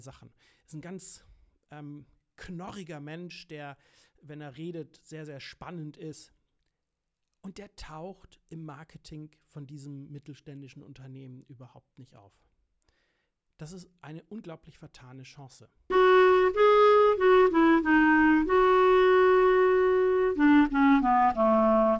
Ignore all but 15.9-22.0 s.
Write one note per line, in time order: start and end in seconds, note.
15.90 16.52 F#4
16.54 17.17 G#4
17.17 17.49 F#4
17.50 17.81 E4
17.81 18.45 D#4
18.45 20.35 F#4
20.35 20.67 D4
20.70 21.01 C#4
21.01 21.33 B3
21.34 21.98 A3